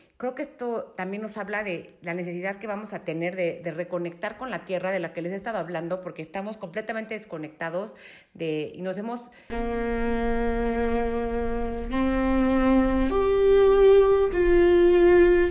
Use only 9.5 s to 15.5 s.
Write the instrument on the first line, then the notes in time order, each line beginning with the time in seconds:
viola
9.50 A#3
11.90 C4
13.09 G4
14.32 F4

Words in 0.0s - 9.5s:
Creo que esto también nos habla de la necesidad que vamos a tener de, reconectar con la tierra de la que les he estado hablando, porque estamos completamente desconectados de, y nos hemos